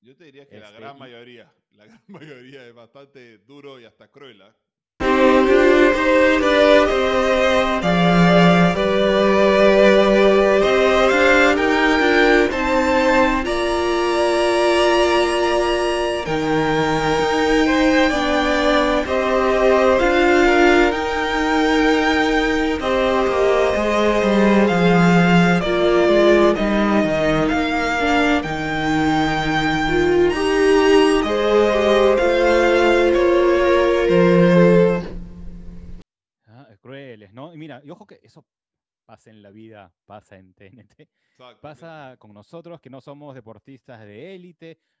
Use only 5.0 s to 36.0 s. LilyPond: <<
  \new Staff \with { instrumentName = "violin" } { \time 4/4 \tempo 4 = 64 c''4. d''8 dis''4 f''4 | d''2 dis''8 f''8 g''4 | a''4 ais''2. | g''2. dis''4 |
f''4 g''2 dis''4~ | dis''4 f''4 d''4 dis''4 | f''4 g''2 ais''4 | dis''4 f''4 cis''4 c''4 | }
  \new Staff \with { instrumentName = "violin" } { \time 4/4 g'4 c''8 b'8 c''4 d''4 | b'2 c''4 ais'4 | c''4 d''2. | ais'4. c''8 d''4 c''4~ |
c''8 ais'2~ ais'8 c''4~ | c''2 ais'2~ | ais'1 | c''2~ c''8 ais'4 a'8 | }
  \new Staff \with { instrumentName = "viola" } { \time 4/4 dis'8 f'8 g'2 gis'4 | g'2.~ g'8 f'8 | dis'4 f'2. | dis'2 d'4 g'4 |
f'4 dis'2 g'4 | gis'2 f'4 dis'4~ | dis'8 d'8 dis'4. f'8 g'4 | gis'8 g'8 f'2. | }
  \new Staff \with { instrumentName = "cello" } { \time 4/4 c'8 d'8 dis'8 d'8 c'4 f4 | g2 c'8 d'8 dis'8 d'8 | c'4 ais2. | dis4 dis'4 b4 c'4 |
d'4 dis'2 c'8 ais8 | gis8 g8 f4 ais8 gis8 g8 dis8 | ais4 dis2 dis'4 | gis4 a4 ais4 f4 | }
>>